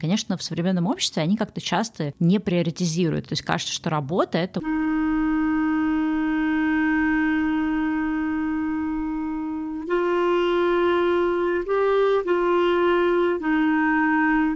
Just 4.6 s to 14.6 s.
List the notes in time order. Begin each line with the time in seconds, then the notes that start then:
4.60 D#4
9.87 F4
11.65 G4
12.25 F4
13.40 D#4